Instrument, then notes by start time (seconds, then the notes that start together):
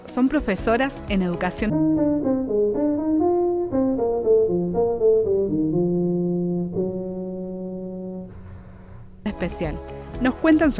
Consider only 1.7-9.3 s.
tuba
1.70 D#4
1.96 D4
2.23 C4
2.47 G#3
2.74 D4
2.97 D#4
3.19 F4
3.71 C4
3.97 A#3
4.23 A3
4.48 F3
4.74 A#3
4.99 A3
5.24 G3
5.48 D#3
5.71 F3
6.74 F#3